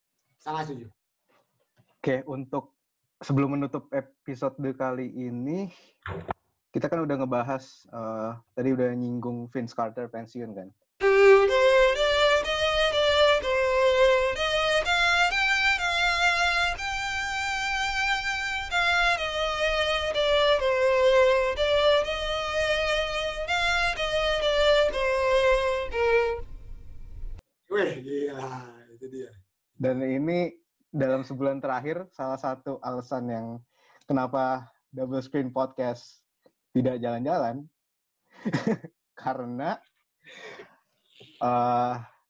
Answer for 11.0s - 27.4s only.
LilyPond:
\new Staff \with { instrumentName = "violin" } { \time 4/4 \tempo 4 = 125 g'4 c''4 d''4 dis''4 | d''4 c''2 dis''4 | f''4 g''4 f''2 | g''1 |
f''4 dis''2 d''4 | c''2 d''4 dis''4~ | dis''2 f''4 dis''4 | d''4 c''2 ais'4 | }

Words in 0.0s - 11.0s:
Sangat setuju. Oke, untuk sebelum menutup episode kali ini, kita kan udah ngebahas eh, tadi udah nyinggung Vince Carter pensiun kan.